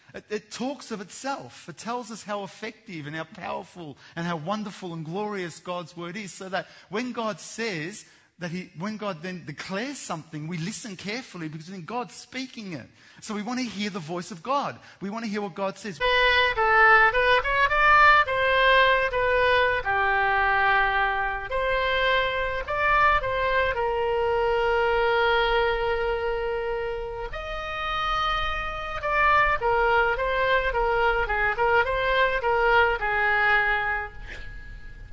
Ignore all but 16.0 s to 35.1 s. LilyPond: \new Staff \with { instrumentName = "oboe" } { \time 4/4 \tempo 4 = 106 b'4 a'4 b'8 cis''8 d''4 | c''4. b'4~ b'16 g'4~ g'16~ | g'4.~ g'16 c''2 d''16~ | d''8. c''4 ais'2~ ais'16~ |
ais'1 | dis''2. d''4 | ais'4 c''4 ais'4 gis'8 ais'8 | c''4 ais'4 gis'2 | }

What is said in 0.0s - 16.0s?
It, it, talks of itself. It tells us how effective and how powerful and how wonderful and glorious God's word is. So that when God says that he, when God then declares something, we listen carefully because then God's speaking it. So we want to hear the voice of God. We want to hear what God says.